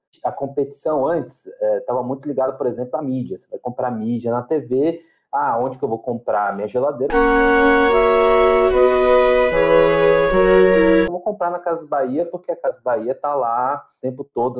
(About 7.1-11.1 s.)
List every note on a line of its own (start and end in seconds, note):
7.10 8.70 A#3
7.10 7.89 C#4
7.10 8.71 C#5
7.10 7.91 F#5
7.89 9.49 F#4
7.89 8.72 E5
8.71 9.51 B3
8.71 10.31 B4
8.71 9.52 D#5
9.51 10.31 E3
9.51 10.31 G#4
9.51 11.08 C#5
10.31 11.08 F#3
10.31 10.71 F#4
10.31 11.08 A#4
10.74 11.08 E4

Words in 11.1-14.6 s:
Eu vou comprar na Casa Bahia, porque a Casa Bahia está lá o tempo todo